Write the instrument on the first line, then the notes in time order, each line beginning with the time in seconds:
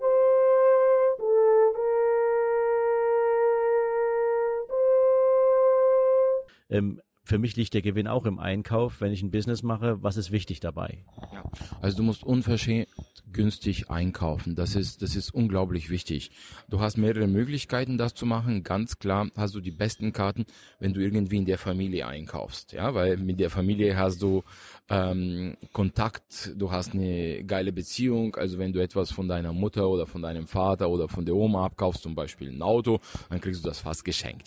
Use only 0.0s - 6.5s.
horn
0.00 C5
1.19 A4
1.74 A#4
4.69 C5